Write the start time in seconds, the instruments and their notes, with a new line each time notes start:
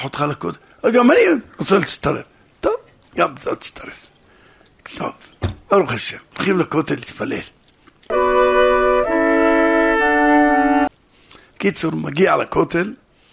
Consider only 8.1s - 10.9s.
8.10 bassoon B3, clarinet F#4, oboe B4, flute D5
9.03 bassoon C#4, clarinet E4, oboe A4, flute E5
9.98 bassoon D4, clarinet D4, flute F#5
10.45 clarinet C#4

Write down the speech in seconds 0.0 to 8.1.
אחותך לקוד, גם אני רוצה להצטרף. גם אתה תצטרף. טוב, ברוך השם, הולכים לכותל להתפלל.